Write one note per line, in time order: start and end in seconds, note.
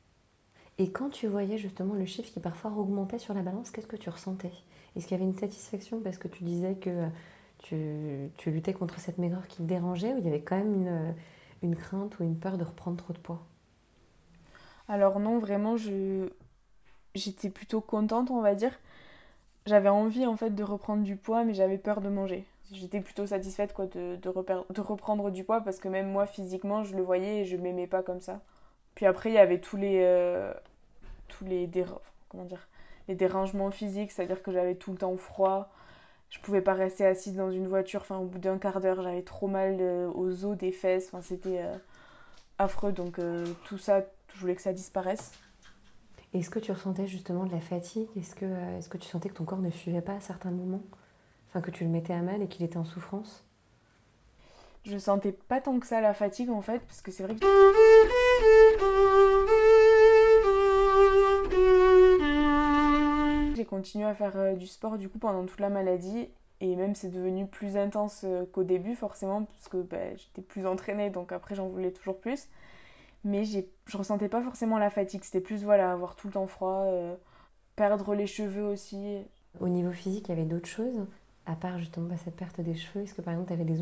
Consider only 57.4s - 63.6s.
57.42 57.73 G4
57.73 58.08 A4
58.09 58.40 B4
58.40 58.75 A4
58.79 59.47 G4
59.47 60.43 A4
60.43 61.45 G4
61.52 62.19 F#4
62.19 63.55 D4